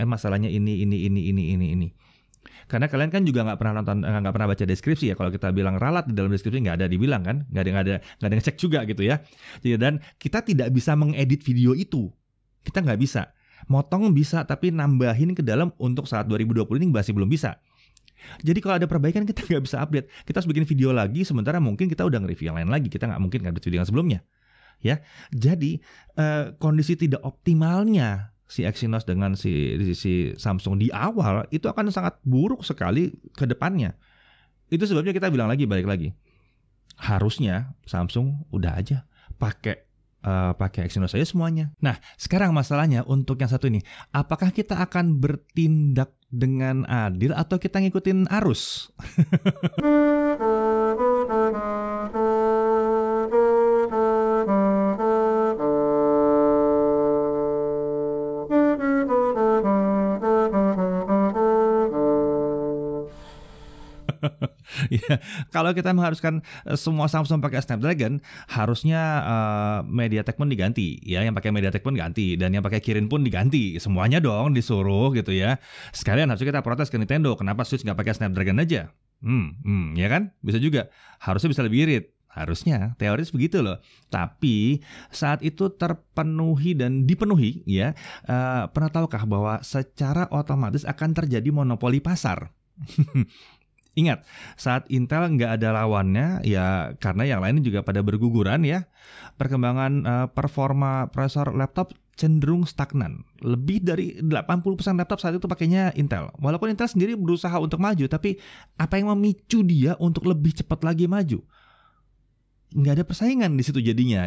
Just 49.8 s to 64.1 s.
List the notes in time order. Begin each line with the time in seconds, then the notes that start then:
49.80 D4
50.38 A3
50.96 B3
51.28 A3
51.51 G#3
52.12 A3
53.30 A#3
53.90 A3
54.45 G3
54.97 A3
55.57 D3
58.49 D4
58.77 C#4
59.07 B3
59.33 A3
59.62 G3
60.20 A3
60.51 G3
60.75 F#3
61.06 G3
61.32 A3
61.90 D3